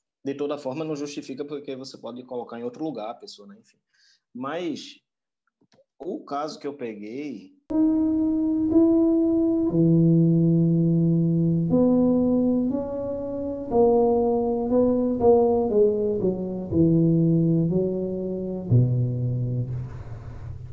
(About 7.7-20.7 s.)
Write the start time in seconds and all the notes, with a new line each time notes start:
7.70 D#4
8.70 E4
9.70 E3
11.70 B3
12.70 C#4
13.70 A#3
14.69 B3
15.20 A#3
15.70 G#3
16.20 F#3
16.71 E3
17.69 F#3
18.70 B2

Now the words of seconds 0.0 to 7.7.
de toda forma, não justifica porque você pode colocar em outro lugar a pessoa, né? enfim. Mas o caso que eu peguei